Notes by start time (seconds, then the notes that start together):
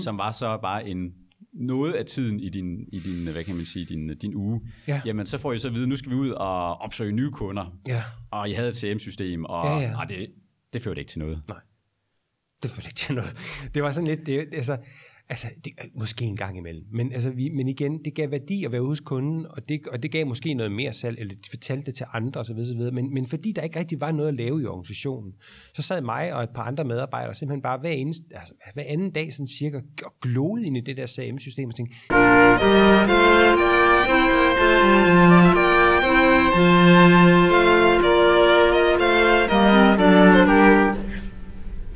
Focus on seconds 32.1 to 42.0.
32.10 A#2 D4 F4 A#4
32.57 G3 G4 A#4 D#5
33.05 A3 F4 C5 F5
33.54 A#3 D5 G5
34.05 C4 E4 C5
34.30 A#3
34.56 A3 F4 A5
34.82 G3
35.05 F3
35.29 D5
35.43 E5
35.53 A#3 D5 G5
36.01 C4 E4 C5
36.51 F3 F4 A5
37.49 A3 F5
38.02 A#3 A#4 D5
38.71 D#5
38.98 A3 C5 F5
39.48 G3 A#3 A#4 D#5
39.71 C4
39.96 F#3 D4 A4 D5
40.33 C5
40.45 G3 G4 A#4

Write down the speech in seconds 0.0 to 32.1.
som var så bare en noget af tiden i din, i din hvad kan man sige, din, din uge, ja. jamen så får I så at vide, nu skal vi ud og opsøge nye kunder, ja. og I havde et CM-system, og, ja, ja. og det, det førte ikke til noget. Nej, det førte ikke til noget. Det var sådan lidt, det, altså, Altså, det, måske en gang imellem. Men, altså, vi, men igen, det gav værdi at være hos kunden, og det, og det gav måske noget mere salg, eller de fortalte det til andre osv. osv. Men, men fordi der ikke rigtig var noget at lave i organisationen, så sad mig og et par andre medarbejdere simpelthen bare hver, eneste, altså, hver anden dag sådan cirka og glode ind i det der CRM-system og tænkte,